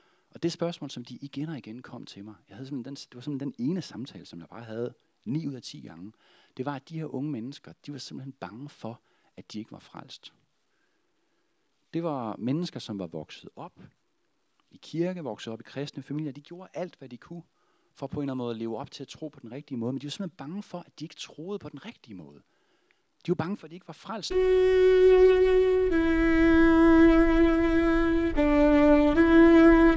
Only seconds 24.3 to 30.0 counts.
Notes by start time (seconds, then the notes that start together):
24.30 F#4
25.90 E4
28.35 D4
29.15 E4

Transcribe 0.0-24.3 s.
Og det spørgsmål, som de igen og igen kom til mig, jeg havde den, det var simpelthen den ene samtale, som jeg bare havde 9 ud af 10 gange, det var, at de her unge mennesker, de var simpelthen bange for, at de ikke var frelst. Det var mennesker, som var vokset op i kirke, voksede op i kristne familier. De gjorde alt, hvad de kunne for på en eller anden måde at leve op til at tro på den rigtige måde. Men de var simpelthen bange for, at de ikke troede på den rigtige måde. De var bange for, at de ikke var frelst.